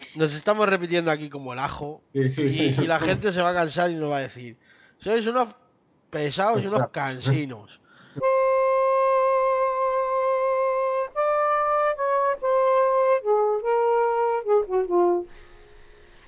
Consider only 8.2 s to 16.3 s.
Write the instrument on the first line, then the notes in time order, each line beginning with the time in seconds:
saxophone
8.20 C5
11.14 D5
11.95 C#5
12.41 C5
13.21 G#4
13.61 A#4
14.43 G#4
14.65 F#4
14.85 F4